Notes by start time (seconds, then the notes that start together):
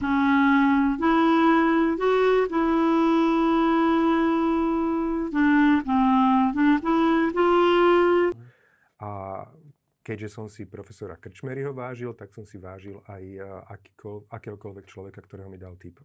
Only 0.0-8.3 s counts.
0.01 C#4
0.98 E4
1.97 F#4
2.49 E4
5.31 D4
5.85 C4
6.53 D4
6.82 E4
7.33 F4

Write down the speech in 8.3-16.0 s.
Mm. A keďže som si profesora Krčmeryho vážil, tak som si vážil aj uh, akéhokoľvek človeka, ktorého mi dal tip.